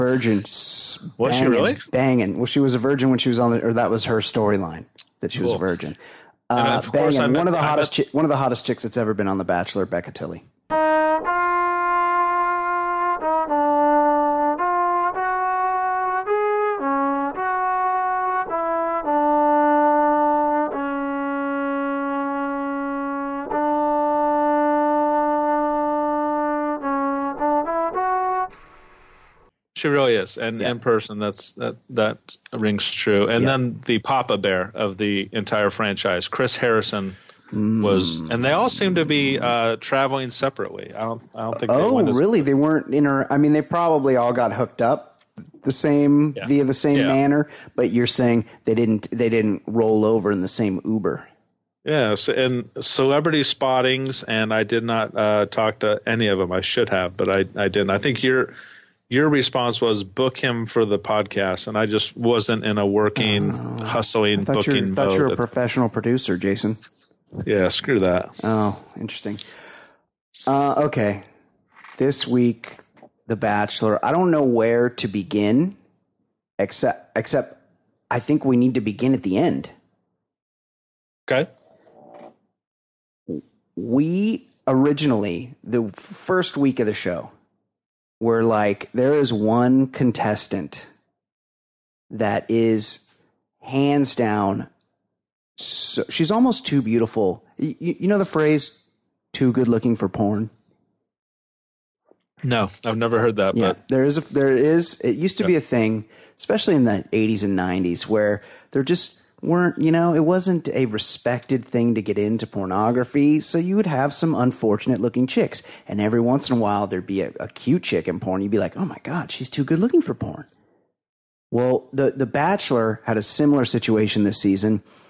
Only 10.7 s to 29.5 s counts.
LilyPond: \new Staff \with { instrumentName = "trombone" } { \time 4/4 \tempo 4 = 108 dis'4 f'2.~ | f'8 dis'8 d'2 f'4 | fis'2 gis'4 cis'4 | fis'2 e'4 d'4~ |
d'2 cis'2~ | cis'2. d'4~ | d'1~ | d'4 cis'4 d'8 e'8 fis'4 | }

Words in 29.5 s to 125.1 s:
She really is, and Yeah. in person, that's that that rings true. And Yeah. then the Papa Bear of the entire franchise, Chris Harrison, was, Mm. and they all seem to be uh, traveling separately. I don't, I don't think. they Oh, as- really? They weren't inter. I mean, they probably all got hooked up the same Yeah. via the same Yeah. manner. But you're saying they didn't. They didn't roll over in the same Uber. Yes, and celebrity spottings, and I did not uh, talk to any of them. I should have, but I, I didn't. I think your your response was book him for the podcast, and I just wasn't in a working, hustling Oh. I thought booking you're, thought you're a professional producer, Jason. Yeah, screw that. Oh, interesting. Uh, okay. This week, The Bachelor. I don't know where to begin, except except I think we need to begin at the end. Okay. we originally the first week of the show were like there is one contestant that is hands down so, she's almost too beautiful you, you know the phrase too good looking for porn No, I've never heard that, yeah but there is a there is it used to be a thing especially in the 80s and 90s where they're just weren't, you know, it wasn't a respected thing to get into pornography. So you would have some unfortunate looking chicks. And every once in a while, there'd be a, a cute chick in porn. You'd be like, oh my God, she's too good looking for porn. Well, the, the Bachelor had a similar situation this season